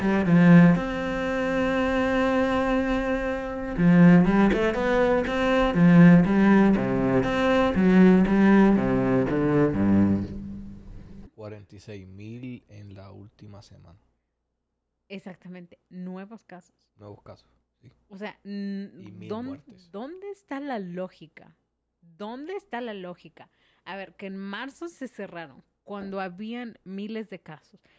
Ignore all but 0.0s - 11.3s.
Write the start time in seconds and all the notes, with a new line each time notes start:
0.00 G3
0.25 F3
0.75 C4
3.77 F3
4.25 G3
4.53 A3
4.74 B3
5.27 C4
5.74 F3
6.25 G3
6.76 C3
7.23 C4
7.75 F#3
8.27 G3
8.76 C3
9.29 D3
9.73 G2